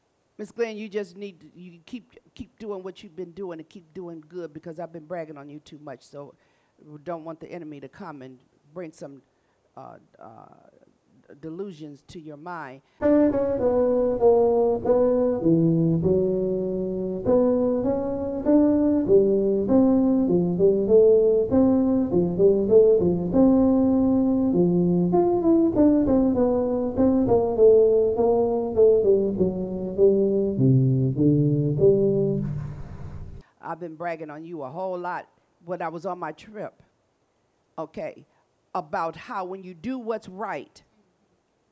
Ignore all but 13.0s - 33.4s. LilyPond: \new Staff \with { instrumentName = "tuba" } { \time 4/4 \tempo 4 = 99 d'8 cis'8 b4 ais4 b4 | e4 fis2 b4 | cis'4 d'4 g4 c'4 | f8 g8 a4 c'4 f8 g8 |
a8 f8 c'2 f4 | f'8 e'8 d'8 c'8 b4 c'8 ais8 | a4 ais4 a8 g8 fis4 | g4 c4 d4 g4 | }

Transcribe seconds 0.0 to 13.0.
Miss Glenn, you just need to, you keep keep doing what you've been doing and keep doing good because I've been bragging on you too much. So, don't want the enemy to come and bring some uh, uh, delusions to your mind.